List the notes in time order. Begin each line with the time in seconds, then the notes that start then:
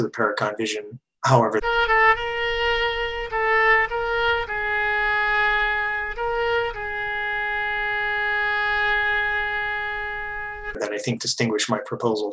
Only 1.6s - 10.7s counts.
1.62 A#4
1.87 A4
2.15 A#4
3.31 A4
3.89 A#4
4.47 G#4
6.16 A#4
6.74 G#4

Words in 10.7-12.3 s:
that I think distinguish my proposal